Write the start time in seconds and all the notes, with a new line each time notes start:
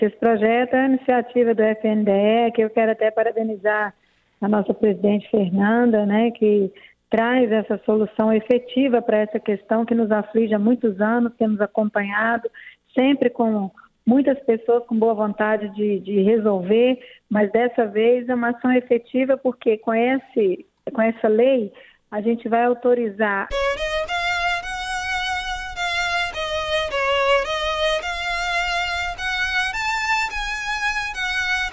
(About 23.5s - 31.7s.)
23.51 C#5
23.76 D#5
24.07 F5
24.62 F#5
25.75 F5
26.34 D#5
26.90 C#5
27.44 D#5
28.02 F5
29.18 F#5
29.73 A5
30.30 G#5
31.13 F#5